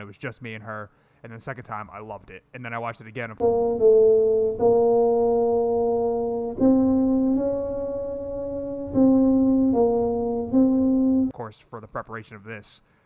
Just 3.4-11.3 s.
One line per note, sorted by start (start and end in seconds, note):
3.40 3.79 A#3
3.79 4.58 A3
4.58 6.56 A#3
6.59 7.35 C4
7.35 8.93 C#4
8.94 9.73 C4
9.73 10.52 A#3
10.52 11.31 C4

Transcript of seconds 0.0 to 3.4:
was just me and her and then the second time I loved it and then I watched it again of